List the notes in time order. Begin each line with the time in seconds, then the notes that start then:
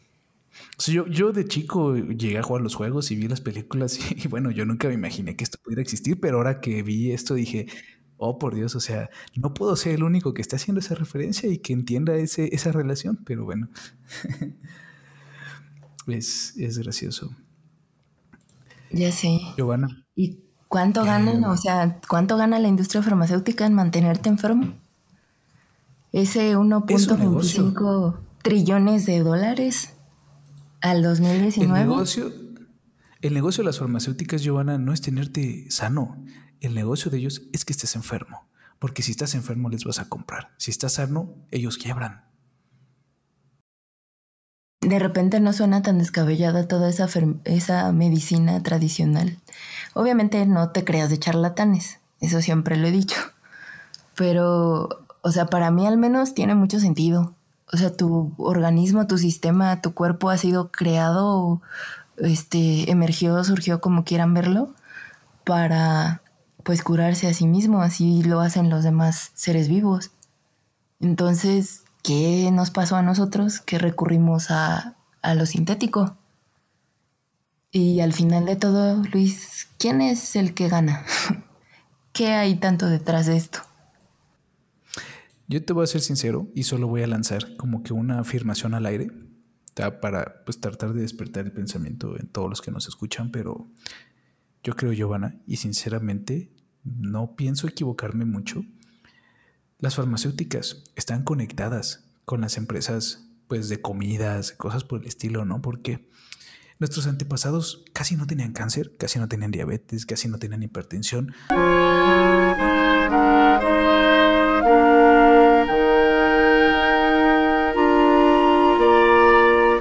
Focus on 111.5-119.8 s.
111.50 F3 F4 C#5 G#5
112.04 F#3
112.55 G#3 D#4 C5
113.06 D4 A#4 F#5
113.59 D#4 C5 D#5
114.60 A#3 D4 A#4 F5
115.67 D#3 D#4 G5
116.72 D#4
117.73 D4 F4 A#5
118.77 A#3 D5